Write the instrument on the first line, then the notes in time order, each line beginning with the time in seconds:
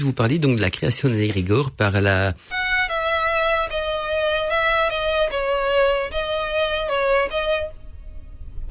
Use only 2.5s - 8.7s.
violin
2.50 F#5
2.88 E5
3.70 D#5
4.50 E5
4.89 D#5
5.30 C#5
6.11 D#5
6.88 C#5
7.30 D#5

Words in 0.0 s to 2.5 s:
de vous parler donc de la création d'un égrégore par la